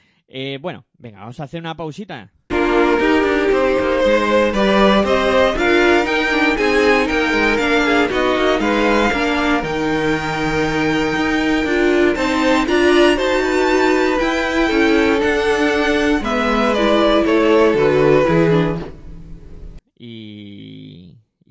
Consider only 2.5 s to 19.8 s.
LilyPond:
<<
  \new Staff \with { instrumentName = "violin" } { \time 4/4 \tempo 4 = 118 ais'2 c''2 | d''4 dis''4 f''4 g''4 | gis''4 g''4 f''4 dis''4 | f''2 g''2~ |
g''2. a''4 | ais''4 a''2 g''4~ | g''4 fis''2 e''4 | d''4 cis''4 b'2 | }
  \new Staff \with { instrumentName = "violin" } { \time 4/4 f'4 g'2 c''4 | b'4 c''4 ais'2 | gis'4 ais'4. gis'8 fis'4 | b'4 ais'2.~ |
ais'2. c''4 | d''4 c''8 b'2~ b'8 | a'2. b'4~ | b'4 a'2 gis'4 | }
  \new Staff \with { instrumentName = "viola" } { \time 4/4 d'4 dis'2. | g'2 f'4 dis'8 d'8 | dis'2 d'4 dis'4~ | dis'4 d'4 dis'2~ |
dis'2 f'4 dis'4 | f'4 fis'2 e'4~ | e'4 d'2 b4 | e'2 fis'4 e'8 d'8 | }
  \new Staff \with { instrumentName = "cello" } { \time 4/4 ais4 dis'8 d'8 c'8 ais8 gis4 | g4 c'4 d'4 dis'4 | c'4 ais8 gis8 ais4 b8 ais8 | gis4 ais4 dis2~ |
dis4 dis'4 d'4 c'4 | d'4 dis'2 e'4 | cis'4 d'2 gis4~ | gis4 a4 d4 e4 | }
>>